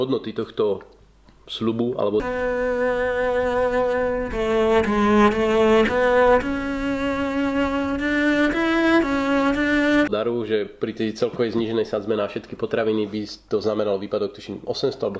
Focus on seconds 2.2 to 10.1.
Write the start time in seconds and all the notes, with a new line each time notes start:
2.20 B3
4.31 A3
4.85 G#3
5.32 A3
5.88 B3
6.41 C#4
7.99 D4
8.53 E4
9.02 C#4
9.54 D4